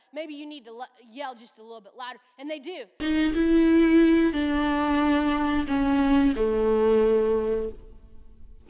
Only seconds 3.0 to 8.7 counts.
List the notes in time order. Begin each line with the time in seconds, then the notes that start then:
3.00 D#4
3.34 E4
4.33 D4
5.67 C#4
6.35 A3